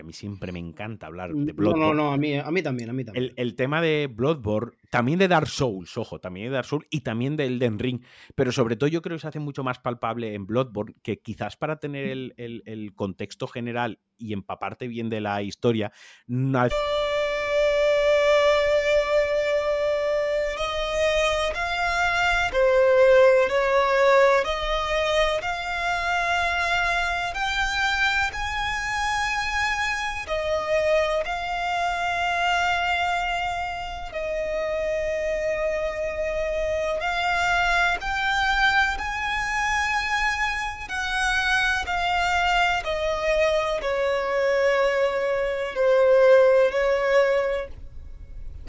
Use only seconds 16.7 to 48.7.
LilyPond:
\new Staff \with { instrumentName = "violin" } { \time 4/4 \tempo 4 = 62 d''1 | dis''4 f''4 c''4 cis''4 | dis''4 f''2 g''4 | gis''2 dis''4 f''4~ |
f''2 dis''2~ | dis''4 f''4 g''4 gis''4~ | gis''4 fis''4 f''4 dis''4 | cis''2 c''4 cis''4 | }